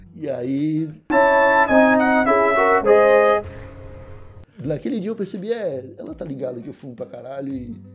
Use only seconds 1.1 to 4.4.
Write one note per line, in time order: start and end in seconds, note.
1.10 1.68 C#4
1.10 1.69 E4
1.10 1.67 C#5
1.10 1.67 A5
1.67 2.25 C4
1.67 2.26 D#4
1.67 2.24 D#5
1.67 1.96 G#5
1.99 2.25 F#5
2.25 2.81 C#4
2.25 2.54 E4
2.25 2.56 G#4
2.25 2.83 E5
2.55 2.84 F#4
2.55 2.83 A#4
2.81 3.39 G#3
2.81 3.43 G#4
2.81 3.41 C5
2.81 3.44 D#5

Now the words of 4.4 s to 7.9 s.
naquele dia eu percebi, é, ela tá ligada que eu fumo pra caralho e